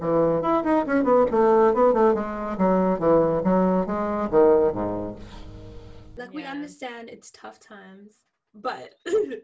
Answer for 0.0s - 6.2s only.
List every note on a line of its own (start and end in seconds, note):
0.00 0.41 E3
0.41 0.63 E4
0.63 0.85 D#4
0.86 1.03 C#4
1.03 1.25 B3
1.30 1.73 A3
1.73 1.93 B3
1.93 2.14 A3
2.14 2.57 G#3
2.57 2.98 F#3
2.98 3.42 E3
3.43 3.86 F#3
3.86 4.29 G#3
4.30 4.72 D#3
4.72 5.15 G#2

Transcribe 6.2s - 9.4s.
Like we understand it's tough times, but